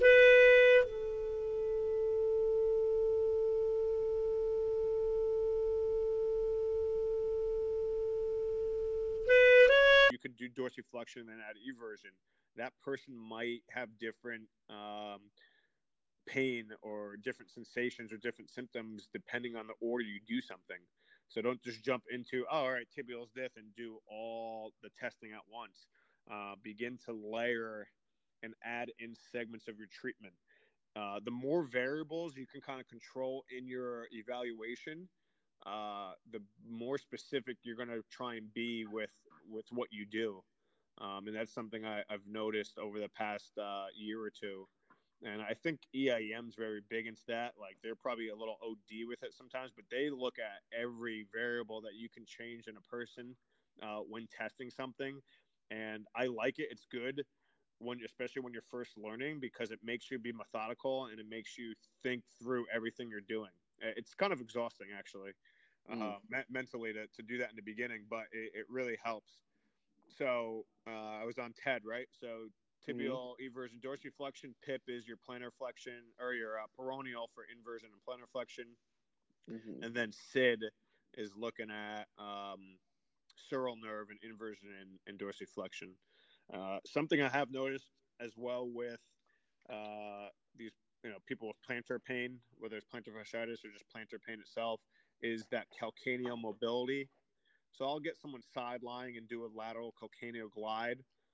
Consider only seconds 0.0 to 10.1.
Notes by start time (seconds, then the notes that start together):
0.00 B4
0.84 A4
9.27 B4
9.69 C#5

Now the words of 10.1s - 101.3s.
You could do dorsiflexion and then add eversion. That person might have different um, pain or different sensations or different symptoms depending on the order you do something. So don't just jump into, oh, all right, tibial's this and do all the testing at once. Uh, begin to layer and add in segments of your treatment. Uh, the more variables you can kind of control in your evaluation, uh, the more specific you're going to try and be with with what you do. Um, and that's something I, have noticed over the past uh, year or two. And I think EIM's very big into that. Like they're probably a little OD with it sometimes, but they look at every variable that you can change in a person uh, when testing something. And I like it. It's good when especially when you're first learning because it makes you be methodical and it makes you think through everything you're doing it's kind of exhausting actually mm. uh, me- mentally to, to do that in the beginning but it, it really helps so uh, i was on ted right so tibial mm. eversion dorsiflexion pip is your plantar flexion or your uh, peroneal for inversion and plantar flexion mm-hmm. and then sid is looking at um, sural nerve and inversion and, and dorsiflexion uh, something I have noticed as well with uh, these, you know, people with plantar pain, whether it's plantar fasciitis or just plantar pain itself, is that calcaneal mobility. So I'll get someone side lying and do a lateral calcaneal glide.